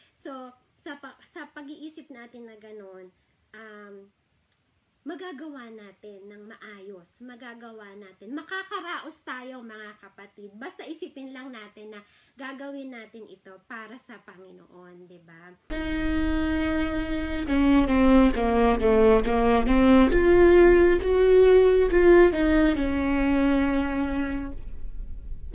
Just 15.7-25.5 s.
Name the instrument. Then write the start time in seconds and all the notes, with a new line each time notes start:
viola
15.70 D#4
17.47 C#4
17.87 C4
18.36 A#3
18.80 A3
19.25 A#3
19.66 C4
20.11 F4
21.01 F#4
21.90 F4
22.32 D#4
22.75 C#4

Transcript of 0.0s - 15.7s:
So, sa, sa pag-iisip natin na ganun, um, magagawa natin ng maayos, magagawa natin, makakaraos tayo mga kapatid. Basta isipin lang natin na gagawin natin ito para sa Panginoon, 'di ba?